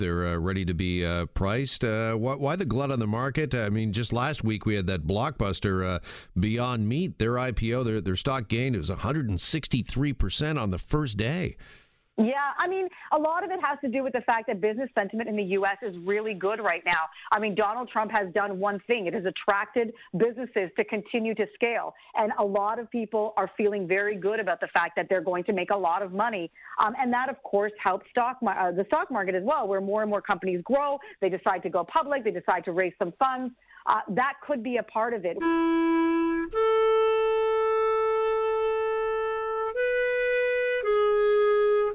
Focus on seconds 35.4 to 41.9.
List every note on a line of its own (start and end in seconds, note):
35.40 36.47 E4
36.52 39.74 A4
39.74 40.83 B4
40.83 41.92 G#4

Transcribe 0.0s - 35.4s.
They're uh, ready to be uh, priced. Why, why, the glut on the market? I mean, just last week we had that blockbuster Beyond Meat, their IPO, their, their stock gained, it was 160 63% on the first day. Yeah, I mean, a lot of it has to do with the fact that business sentiment in the U.S. is really good right now. I mean, Donald Trump has done one thing. It has attracted businesses to continue to scale. And a lot of people are feeling very good about the fact that they're going to make a lot of money. Um, and that, of course, helps stock uh, the stock market as well, where more and more companies grow. They decide to go public. They decide to raise some funds uh, that could be a part of it.